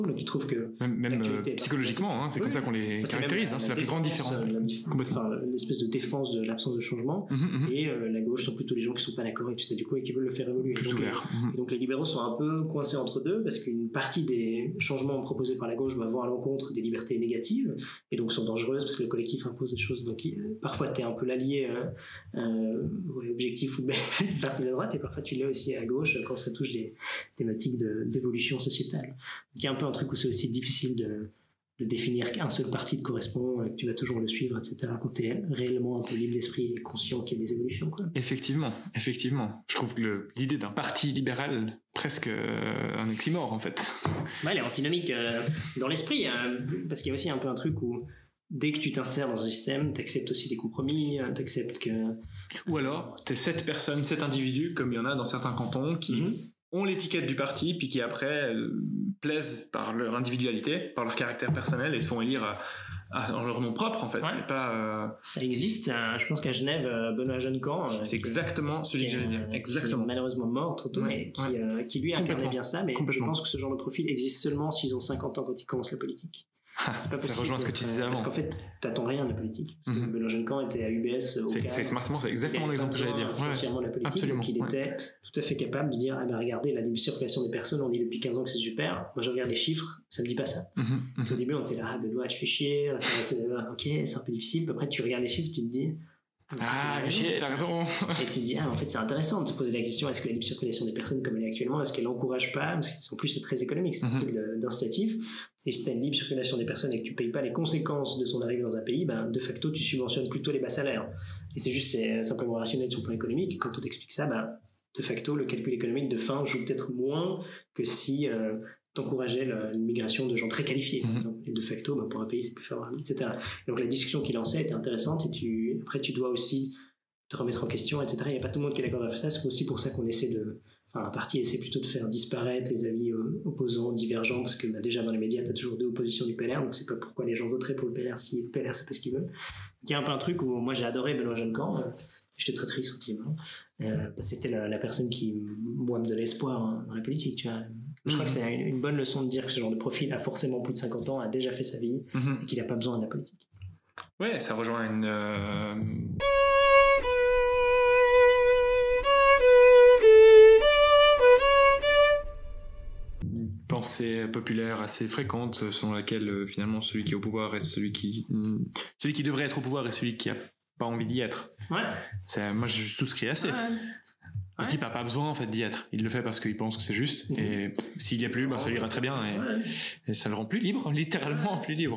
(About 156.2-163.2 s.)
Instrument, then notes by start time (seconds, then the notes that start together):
violin
156.20 C#5
157.03 B4
159.03 C#5
159.40 B4
160.01 A4
160.61 D5
161.19 B4
161.39 C#5
161.81 D5